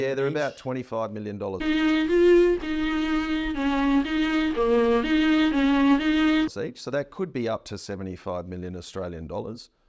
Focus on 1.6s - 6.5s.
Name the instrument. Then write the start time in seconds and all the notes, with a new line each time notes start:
viola
1.60 D#4
2.08 F4
2.62 D#4
3.54 C#4
4.04 D#4
4.56 A#3
5.03 D#4
5.51 C#4
5.98 D#4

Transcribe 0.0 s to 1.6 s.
yeah, they're each? about $25 million